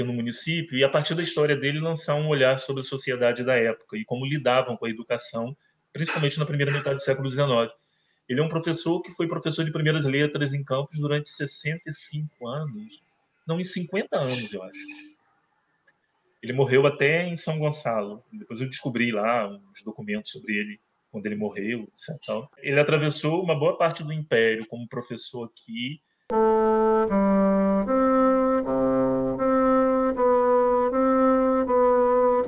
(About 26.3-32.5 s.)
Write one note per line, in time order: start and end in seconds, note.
26.30 27.07 A3
27.09 27.86 G3
27.86 28.63 C4
28.64 29.37 C3
29.37 30.14 C4
30.15 30.91 B3
30.91 31.66 C4
31.66 32.43 B3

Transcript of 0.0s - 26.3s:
no município e a partir da história dele lançar um olhar sobre a sociedade da época e como lidavam com a educação, principalmente na primeira metade do século XIX. Ele é um professor que foi professor de primeiras letras em Campos durante 65 anos, não, em 50 anos, eu acho. Ele morreu até em São Gonçalo. Depois eu descobri lá uns documentos sobre ele quando ele morreu, etc. Ele atravessou uma boa parte do império como professor aqui.